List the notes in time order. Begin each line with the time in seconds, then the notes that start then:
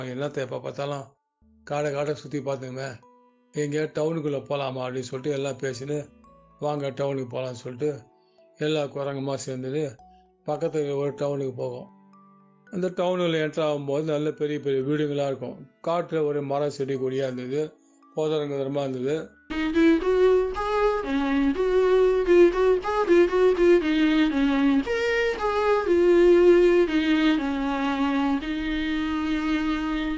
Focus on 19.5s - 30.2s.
19.50 D#4
19.74 E4
20.01 F#4
20.55 G#4
21.03 C#4
21.55 F#4
22.26 F4
22.52 F#4
22.83 G#4
23.07 F4
23.28 F#4
23.57 F4
23.81 D#4
24.30 C#4
24.86 A#4
25.38 G#4
25.86 F4
26.87 D#4
27.38 C#4
28.41 D#4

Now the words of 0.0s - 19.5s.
என்னத்தை எப்போ பார்த்தாலும் காடை காடை சுற்றி பார்த்துக்குமே. எங்கேயா டவுனுக்குள்ளே போகலாமா அப்படின்னு சொல்லிட்டு எல்லாம் பேசின்னு வாங்க டவுனுக்கு போகலான்னு சொல்லிட்டு எல்லா குரங்குமா சேர்ந்துட்டு பக்கத்தில் ஒரு டவுனுக்கு போகும். அந்த டவுனில் என்ட்ரு ஆகும்போது நல்ல பெரிய பெரிய வீடுங்களாக இருக்கும். காட்டில் ஒரு மரம் செடி கொடியாக இருந்தது. போதரங்கதரமாக இருந்தது.